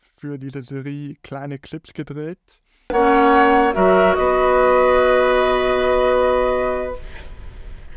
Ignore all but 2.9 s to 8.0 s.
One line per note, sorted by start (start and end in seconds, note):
2.90 3.74 A#3
2.90 3.72 C#4
2.90 3.74 C#5
2.90 3.73 F#5
3.72 4.17 F#3
3.72 6.93 F#4
3.72 4.16 A#4
3.72 4.14 E5
4.14 6.97 B3
4.14 6.97 B4
4.14 6.93 D#5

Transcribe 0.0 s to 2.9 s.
für diese Serie kleine Clips gedreht,